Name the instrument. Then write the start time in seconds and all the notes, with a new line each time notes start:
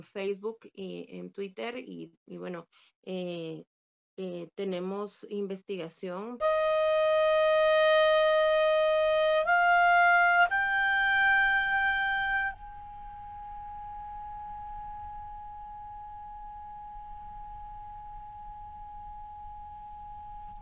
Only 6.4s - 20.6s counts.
clarinet
6.40 D#5
9.45 F5
10.49 G5
12.52 G#5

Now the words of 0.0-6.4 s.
Facebook y en Twitter y, y bueno, eh, eh, tenemos investigación,